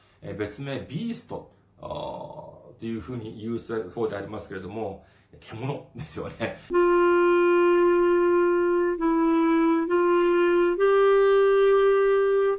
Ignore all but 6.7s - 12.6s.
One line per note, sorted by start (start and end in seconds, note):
6.70 8.97 F4
8.97 9.87 E4
9.87 10.76 F4
10.76 12.58 G4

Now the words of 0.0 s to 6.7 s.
えー、別名ビーストというふうに言うそうでありますけれども、獣ですよね。